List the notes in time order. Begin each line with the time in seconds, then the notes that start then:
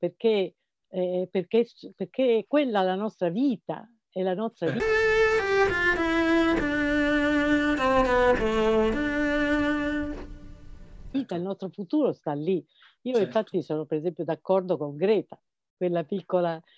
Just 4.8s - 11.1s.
4.80 A4
5.39 G4
5.69 F4
5.96 E4
6.59 D4
7.77 C4
8.05 B3
8.39 A3
8.93 D4